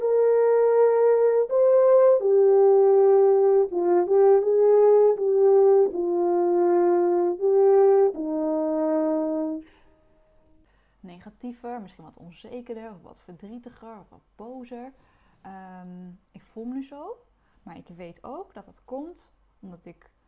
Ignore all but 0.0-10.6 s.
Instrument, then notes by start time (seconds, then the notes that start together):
horn
0.00 A#4
1.49 C5
2.20 G4
3.71 F4
4.06 G4
4.42 G#4
5.16 G4
5.93 F4
7.39 G4
8.14 D#4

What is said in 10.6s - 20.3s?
negatiever, misschien wat onzekerder, of wat verdrietiger, of wat bozer. Ehm, ik voel me nu zo, maar ik weet ook dat dat komt omdat ik